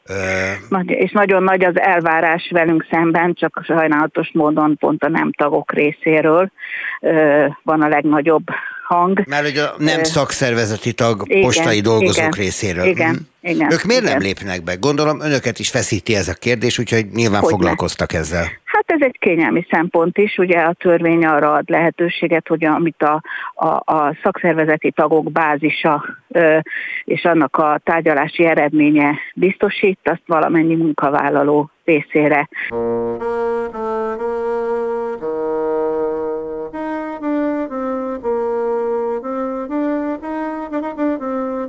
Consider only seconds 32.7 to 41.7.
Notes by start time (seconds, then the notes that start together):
32.70 A#2
33.19 A#3
33.72 A3
34.17 A#3
35.20 D#3
36.72 D#4
37.20 D4
37.69 C4
38.22 A#3
39.21 C4
39.68 D4
40.21 D#4
40.70 D4
40.81 D#4
40.96 D4
41.19 C4